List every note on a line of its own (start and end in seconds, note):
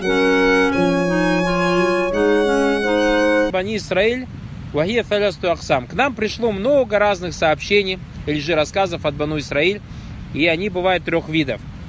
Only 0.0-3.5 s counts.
0.00 0.70 F#3
0.00 1.06 C#4
0.00 0.72 A#4
0.00 0.71 F#5
0.72 1.77 F3
0.72 2.81 C#5
0.72 2.11 G#5
1.06 1.41 D#4
1.43 2.11 F4
1.77 2.11 F#3
2.11 3.50 G#3
2.11 2.44 D#4
2.11 3.50 F#5
2.44 2.79 C#4
2.82 3.50 D#4
2.82 3.50 C5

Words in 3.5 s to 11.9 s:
Бани Исраиль Вахия Фалясту Ахсам. К нам пришло много разных сообщений или же рассказов от Бану Исраиль, и они бывают трех видов.